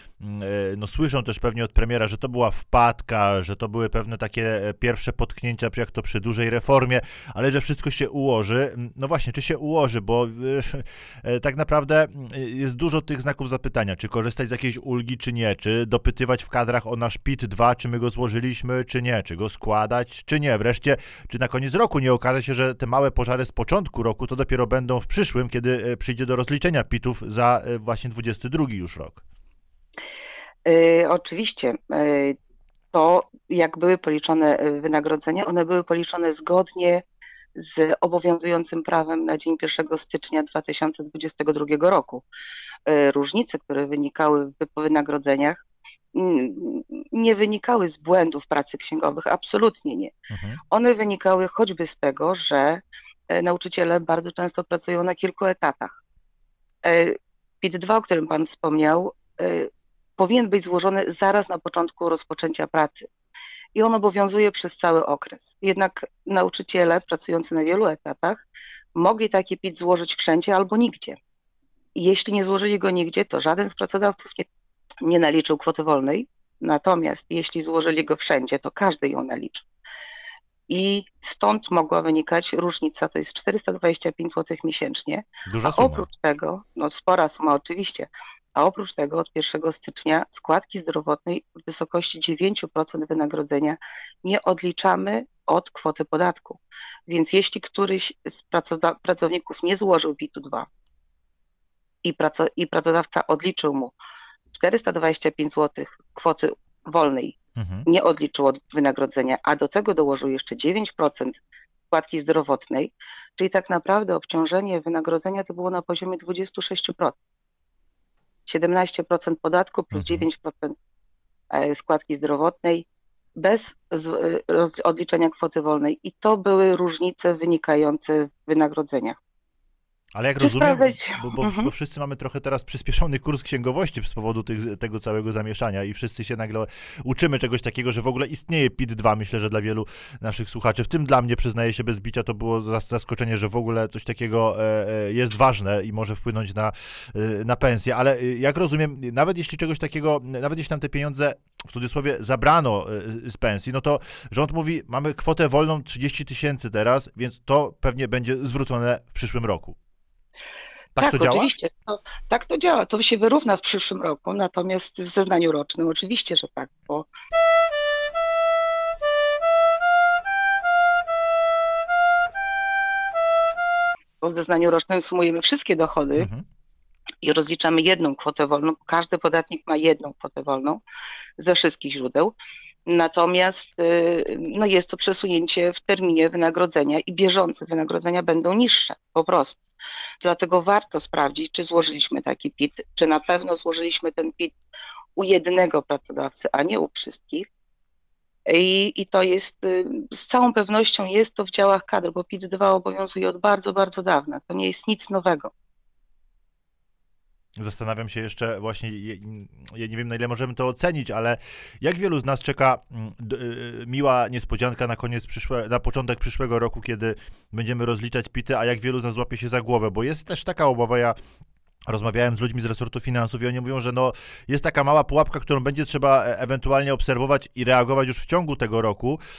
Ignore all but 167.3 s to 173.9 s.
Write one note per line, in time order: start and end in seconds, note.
167.32 167.70 E5
167.70 168.12 D5
168.13 168.96 E5
169.00 169.40 D5
169.40 169.79 E5
169.79 170.20 F5
170.24 170.62 G5
170.62 171.03 F5
171.06 171.86 E5
171.86 172.28 F5
172.33 173.12 G5
173.12 173.54 E5
173.55 173.95 F5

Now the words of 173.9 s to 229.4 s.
bo w zeznaniu rocznym sumujemy wszystkie dochody Mhm. i rozliczamy jedną kwotę wolną. Każdy podatnik ma jedną kwotę wolną ze wszystkich źródeł. Natomiast y, no jest to przesunięcie w terminie wynagrodzenia i bieżące wynagrodzenia będą niższe po prostu. Dlatego warto sprawdzić, czy złożyliśmy taki PIT, czy na pewno złożyliśmy ten PIT u jednego pracodawcy, a nie u wszystkich. I, I to jest, y, z całą pewnością jest to w działach kadr, bo PIT-2 obowiązuje od bardzo, bardzo dawna. To nie jest nic nowego. zastanawiam się jeszcze właśnie, ja nie wiem na ile możemy to ocenić, ale jak wielu z nas czeka mm, y, miła niespodzianka na koniec przyszłe, na początek przyszłego roku, kiedy będziemy rozliczać pity, a jak wielu z nas złapie się za głowę, bo jest też taka obawa, ja Rozmawiałem z ludźmi z resortu finansów i oni mówią, że no, jest taka mała pułapka, którą będzie trzeba e, ewentualnie obserwować i reagować już w ciągu tego roku,